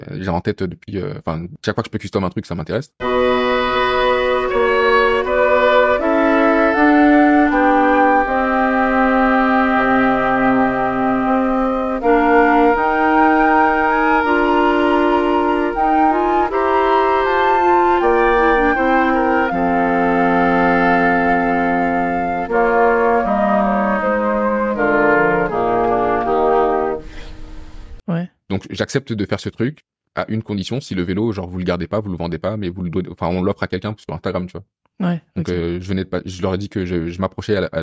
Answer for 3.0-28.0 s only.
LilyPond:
<<
  \new Staff \with { instrumentName = "flute" } { \time 4/4 \tempo 4 = 80 dis''2 cis''4 d''4 | e''4 fis''4 g''4 dis''4~ | dis''1 | f''4 g''4. gis''8 ais''4~ |
ais''4 g''8 gis''8 ais''4 a''4 | g''2 f''2~ | f''2 cis''4 dis''8 cis''8 | c''4 ais'4 gis'4 g'4 | }
  \new Staff \with { instrumentName = "oboe" } { \time 4/4 b'2 cis''4 b'4 | a'2 g'2~ | g'1 | ais'1~ |
ais'2 c''2 | d''4 c''8 ais'8 a'2~ | a'2 f'4 dis'4~ | dis'4 f'4 dis'8 d'8 dis'4 | }
  \new Staff \with { instrumentName = "clarinet" } { \time 4/4 fis'1 | e'4 d'2 c'4~ | c'1 | d'4 dis'2 f'4~ |
f'4 dis'8 f'8 g'4. f'8~ | f'8 e'16 d'16 e'4 c'2~ | c'2 ais2 | gis4. f8 ais2 | }
  \new Staff \with { instrumentName = "bassoon" } { \time 4/4 b,4 b4 ais4 b4 | cis'4 d'4 b4 c'4~ | c'4 c2 c'4 | ais4 dis'2 d'4~ |
d'4 dis'4 e'4 f'4 | ais4 c'4 f2~ | f2 ais4 g4 | gis4 d4 ais,4 dis4 | }
>>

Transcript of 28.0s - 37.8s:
Ouais. Donc, j'accepte de faire ce truc à une condition, si le vélo, genre, vous le gardez pas, vous le vendez pas, mais vous le donnez... Enfin, on l'offre à quelqu'un sur Instagram, tu vois. Ouais. Donc euh, je venais de pas, je leur ai dit que je, je m'approchais à